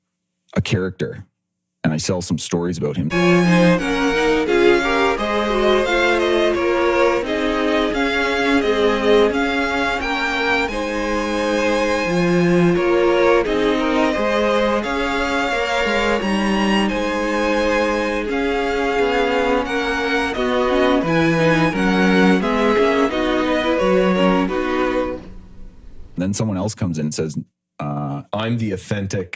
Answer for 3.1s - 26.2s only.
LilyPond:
<<
  \new Staff \with { instrumentName = "violin" } { \time 4/4 \tempo 4 = 87 gis''4 fis''4 f''4 dis''4 | f''8 dis''8 cis''4 dis''4 f''4 | dis''4 f''4 g''4 gis''4~ | gis''2 cis''4 dis''4~ |
dis''4 f''2 ais''4 | gis''2 f''2 | fis''4 dis''4 gis''4 fis''4 | e''4 dis''4 cis''4 b'4 | }
  \new Staff \with { instrumentName = "violin" } { \time 4/4 cis''8 c''8 ais'4 gis'8 ais'8 c''4~ | c''4 ais'4 gis'2~ | gis'2 ais'4 c''4~ | c''2 ais'4 gis'8 ais'8 |
c''4 cis''2. | c''2 gis'2 | ais'4 fis'4 b'4 ais'4 | gis'4 fis'8 b'4 ais'8 fis'4 | }
  \new Staff \with { instrumentName = "viola" } { \time 4/4 f'8 dis'8 cis'8 dis'8 f'8 g'8 gis'8 fis'8 | f'2 dis'4 cis'4 | gis4 cis'2 dis'4~ | dis'4 f'2 dis'4 |
gis'2 ais'4 dis'4~ | dis'2 cis'2~ | cis'4 b8 cis'8 e'8 dis'8 cis'4 | b8 cis'8 dis'8. e'16 fis'8 cis'8 dis'4 | }
  \new Staff \with { instrumentName = "cello" } { \time 4/4 f4 ais4 cis'4 gis4 | a4 ais4 c'4 cis'4 | c'4 cis'4 ais4 gis4~ | gis4 f4 ais4 c'4 |
gis4 cis'4 ais8 gis8 g4 | gis2 cis'4 b4 | ais4 b4 e4 fis4 | gis8 ais8 b4 fis4 b4 | }
>>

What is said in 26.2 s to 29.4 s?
Then someone else comes in and says, uh, I'm the authentic.